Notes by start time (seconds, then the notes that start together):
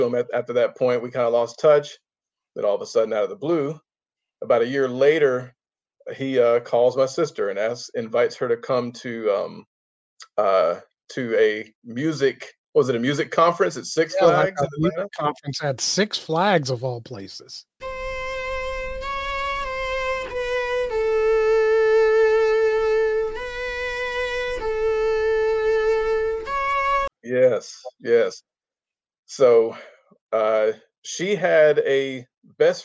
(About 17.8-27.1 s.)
17.81 C5
19.02 C#5
19.64 C5
20.29 B4
20.90 A4
23.35 B4
24.60 A4
26.46 C#5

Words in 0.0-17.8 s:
him at, after that point. We kind of lost touch. Then all of a sudden, out of the blue, about a year later, he uh, calls my sister and asks, invites her to come to um, uh, to a music. Was it a music conference at Six Yeah, Flags? conference had Six Flags of all places.